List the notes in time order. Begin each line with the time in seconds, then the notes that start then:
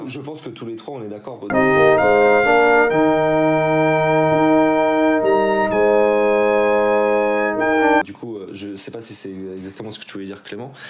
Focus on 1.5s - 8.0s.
1.50 C4 D#4 G4 D#5
1.76 A#3
1.97 G#3 C5 F5
2.44 A#3 D4 A#4
2.89 D#3 D#4 G5
4.31 D#4
5.22 G3 A#5
5.70 G#3 C5 G#5
7.55 D#4 A#4 G5
7.81 D4